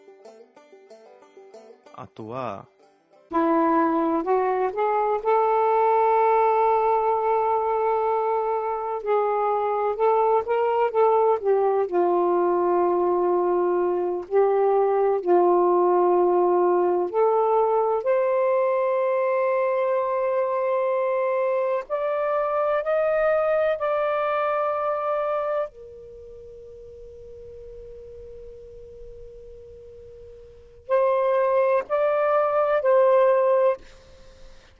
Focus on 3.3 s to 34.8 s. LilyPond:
\new Staff \with { instrumentName = "saxophone" } { \time 4/4 \tempo 4 = 63 e'4 fis'8 gis'8 a'2~ | a'2 gis'4 a'8 ais'8 | a'8 g'8 f'2~ f'8 g'8~ | g'8 f'2 a'4 c''8~ |
c''2.~ c''8 d''8~ | d''8 dis''4 d''2 ais'8~ | ais'1~ | ais'4 c''4 d''4 c''4 | }